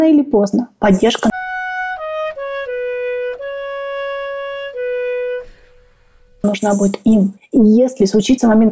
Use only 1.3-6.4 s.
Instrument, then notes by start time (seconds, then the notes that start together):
clarinet
1.30 F#5
1.97 D#5
2.36 C#5
2.66 B4
3.38 C#5
4.73 B4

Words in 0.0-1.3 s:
или поздно поддержка